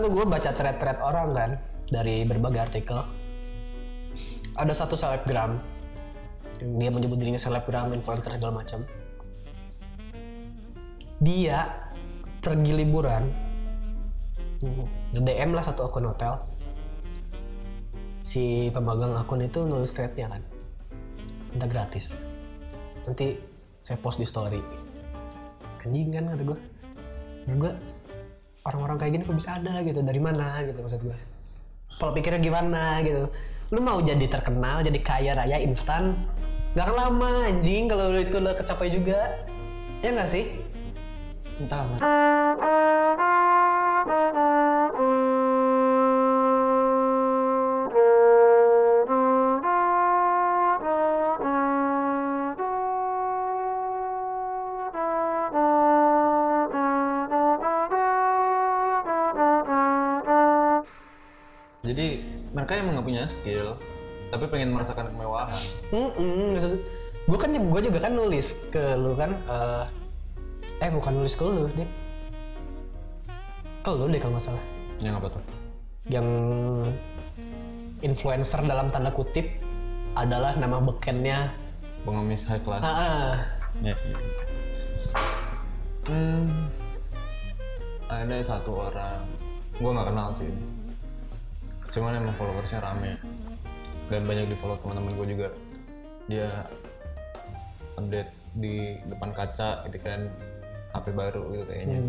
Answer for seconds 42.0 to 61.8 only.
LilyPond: \new Staff \with { instrumentName = "trombone" } { \time 4/4 \tempo 4 = 102 d'4 dis'4 f'4. dis'8 | d'4 c'2.~ | c'2 ais2 | c'4 f'2 dis'4 |
cis'2 fis'2~ | fis'2 e'4 d'4~ | d'4 cis'4 d'8 e'8 fis'4~ | fis'4 e'8 d'8 cis'4 d'4 | }